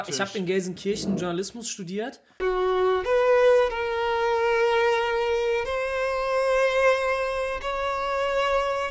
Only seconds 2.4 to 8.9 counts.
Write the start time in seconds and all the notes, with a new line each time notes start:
2.40 F#4
3.04 B4
3.70 A#4
5.65 C5
7.61 C#5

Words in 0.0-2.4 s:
sympathisch. habe in Gelsenkirchen Journalismus studiert